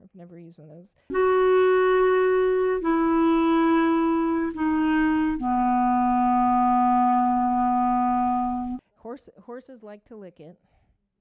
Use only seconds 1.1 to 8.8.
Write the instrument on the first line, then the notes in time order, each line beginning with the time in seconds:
clarinet
1.10 F#4
2.81 E4
4.53 D#4
5.37 B3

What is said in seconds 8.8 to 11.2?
Horse, horses like to lick it.